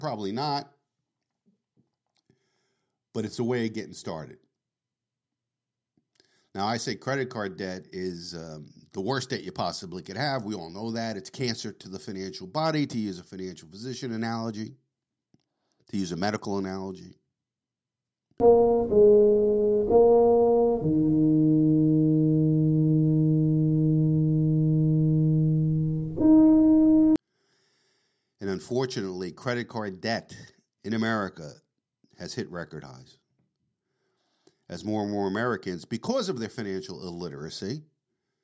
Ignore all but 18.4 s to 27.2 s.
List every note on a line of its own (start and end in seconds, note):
18.40 18.88 A#3
18.90 19.86 G#3
19.90 20.81 A#3
20.81 26.13 D#3
26.19 27.16 D#4